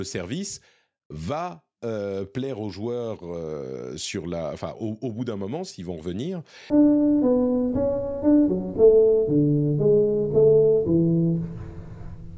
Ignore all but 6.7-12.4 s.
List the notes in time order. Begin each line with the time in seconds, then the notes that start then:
6.70 D4
7.21 B3
7.74 C#4
8.22 D4
8.48 F#3
8.77 A3
9.27 D3
9.78 G#3
10.33 A3
10.86 E3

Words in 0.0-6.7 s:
service va euh, plaire aux joueurs euh, sur la, enfin au, bout d'un moment s'ils vont revenir.